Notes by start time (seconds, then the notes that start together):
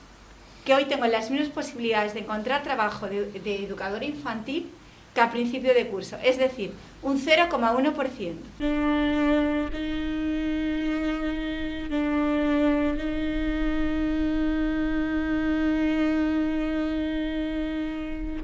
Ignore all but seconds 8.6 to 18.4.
8.60 D4
9.73 D#4
11.90 D4
12.97 D#4